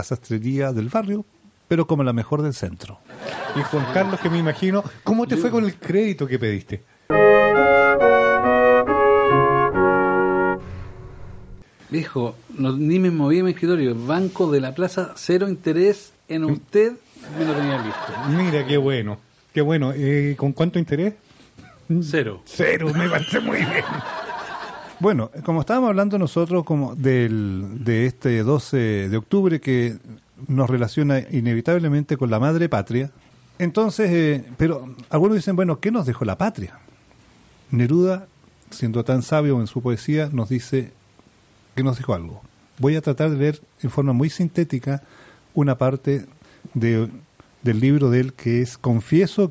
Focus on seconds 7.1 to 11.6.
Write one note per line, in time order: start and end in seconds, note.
7.10 7.55 G#3
7.10 7.99 G#4
7.10 7.54 C5
7.10 7.53 D#5
7.54 7.99 C#4
7.54 8.42 C#5
7.54 7.97 F5
7.99 8.42 A#3
7.99 8.86 F#4
7.99 8.42 F#5
8.42 8.86 B3
8.42 8.87 B4
8.42 8.86 D#5
8.86 9.29 C#4
8.86 9.29 G#4
8.86 9.75 G#4
8.86 9.73 C#5
9.29 9.73 C#3
9.29 9.72 F4
9.72 10.60 F#3
9.72 10.59 C#4
9.72 10.62 F#4
9.72 10.60 A#4